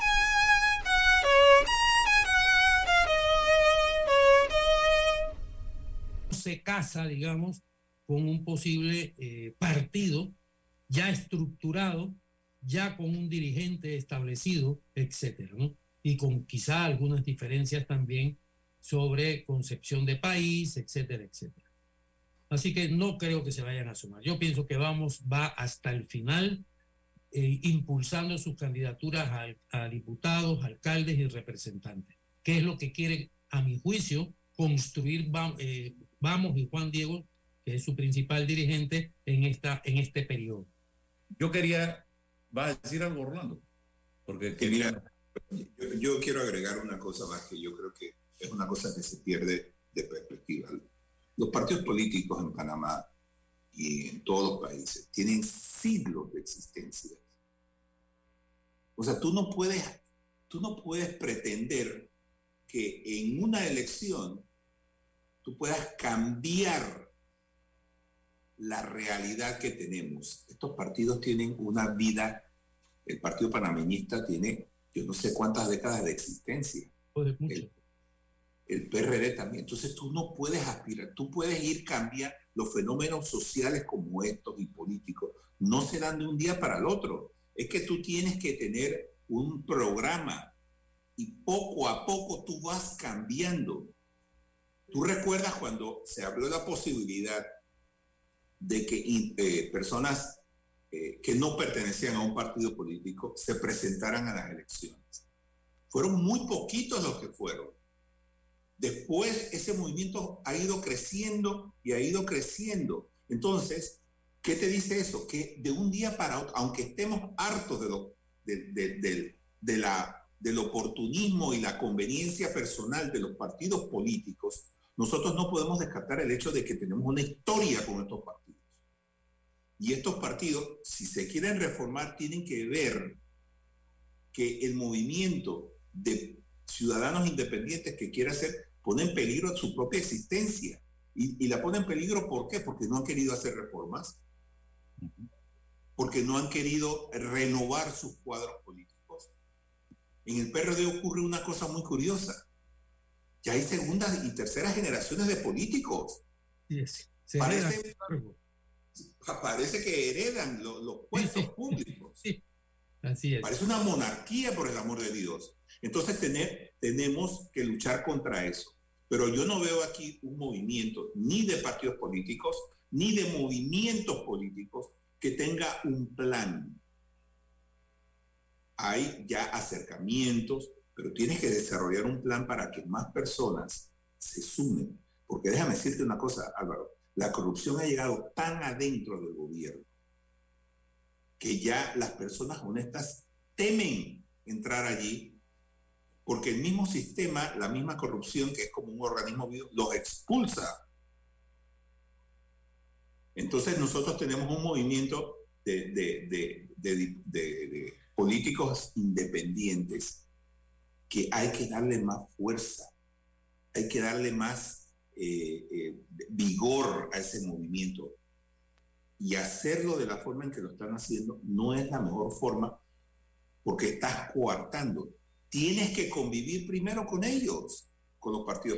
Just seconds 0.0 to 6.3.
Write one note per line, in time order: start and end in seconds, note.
0.00 0.81 G#5
0.85 1.23 F#5
1.23 1.64 C#5
1.66 2.05 A#5
2.05 2.24 G#5
2.24 2.85 F#5
2.86 3.06 F5
3.06 4.07 D#5
4.07 4.47 C#5
4.50 5.31 D#5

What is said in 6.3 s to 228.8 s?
se casa, digamos, con un posible eh, partido ya estructurado, ya con un dirigente establecido, etcétera. Y con quizá algunas diferencias también sobre concepción de país, etcétera, etcétera. Así que no creo que se vayan a sumar. Yo pienso que vamos, va hasta el final, eh, impulsando sus candidaturas a, diputados, alcaldes y representantes, que es lo que quiere, a mi juicio, construir eh, Vamos y Juan Diego, que es su principal dirigente en, esta, en este periodo. Yo quería, ¿vas a decir algo, Orlando? Porque Que mira, yo, yo quiero agregar una cosa más que yo creo que es una cosa que se pierde de perspectiva. Los partidos políticos en Panamá y en todos los países tienen siglos de existencia. O sea, tú no puedes, tú no puedes pretender que en una elección tú puedas cambiar la realidad que tenemos. Estos partidos tienen una vida, el Partido Panameñista tiene yo no sé cuántas décadas de existencia. El, el PRD también. Entonces tú no puedes aspirar, tú puedes ir cambiar los fenómenos sociales como estos y políticos. No se dan de un día para el otro. Es que tú tienes que tener un programa y poco a poco tú vas cambiando. Tú recuerdas cuando se abrió la posibilidad de que eh, personas eh, que no pertenecían a un partido político se presentaran a las elecciones. Fueron muy poquitos los que fueron. Después ese movimiento ha ido creciendo y ha ido creciendo. Entonces, ¿qué te dice eso? Que de un día para otro, aunque estemos hartos de lo, de, de, de, la, del oportunismo y la conveniencia personal de los partidos políticos, nosotros no podemos descartar el hecho de que tenemos una historia con estos partidos. Y estos partidos, si se quieren reformar, tienen que ver que el movimiento de ciudadanos independientes que quiere hacer pone en peligro su propia existencia. Y, y, la pone en peligro, ¿por qué? Porque no han querido hacer reformas, porque no han querido renovar sus cuadros políticos. En el PRD ocurre una cosa muy curiosa. Ya hay segundas y terceras generaciones de políticos. Yes. Parece, parece que heredan los, los puestos sí, públicos. Sí. Así es. Parece una monarquía, por el amor de Dios. Entonces tener, tenemos que luchar contra eso. Pero yo no veo aquí un movimiento ni de partidos políticos, ni de movimientos políticos que tenga un plan. Hay ya acercamientos, pero tienes que desarrollar un plan para que más personas se sumen. Porque déjame decirte una cosa, Álvaro, la corrupción ha llegado tan adentro del gobierno que ya las personas honestas temen entrar allí porque el mismo sistema, la misma corrupción, que es como un organismo vivo, los expulsa. Entonces nosotros tenemos un movimiento de, de, políticos independientes que hay que darle más fuerza, hay que darle más eh, eh, vigor a ese movimiento. Y hacerlo de la forma en que lo están haciendo no es la mejor forma porque estás coartando tienes que convivir primero con ellos, con los partidos